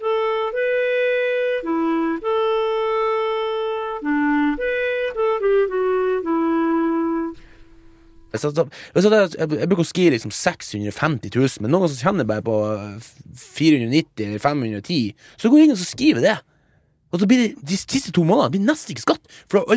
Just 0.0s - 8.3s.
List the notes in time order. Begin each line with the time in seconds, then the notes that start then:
0.00 A4
0.53 B4
1.63 E4
2.21 A4
4.01 D4
4.57 B4
5.14 A4
5.40 G4
5.67 F#4
6.22 E4